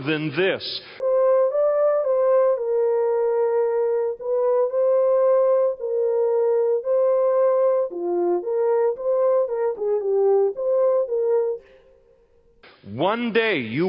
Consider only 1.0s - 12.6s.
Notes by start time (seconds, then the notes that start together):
1.00 C5
1.51 D5
2.04 C5
2.57 A#4
4.19 B4
4.70 C5
5.79 A#4
6.83 C5
7.90 F4
8.42 A#4
8.96 C5
9.48 A#4
9.77 G#4
10.00 G4
10.55 C5
11.08 A#4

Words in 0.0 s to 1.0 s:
than this.